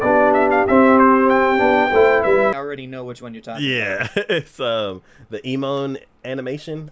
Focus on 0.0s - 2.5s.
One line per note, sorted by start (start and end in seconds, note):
0.00 0.65 B3
0.00 0.67 D4
0.00 1.91 G4
0.00 0.32 D5
0.33 0.49 E5
0.50 0.66 F5
0.67 1.59 C4
0.67 1.57 C4
0.67 0.98 E5
0.98 1.29 C5
1.29 2.23 G5
1.57 1.91 B3
1.57 1.88 D4
1.91 2.24 A3
1.91 2.53 E4
1.91 2.22 C5
2.22 2.53 G3
2.22 2.53 B4
2.22 2.53 E5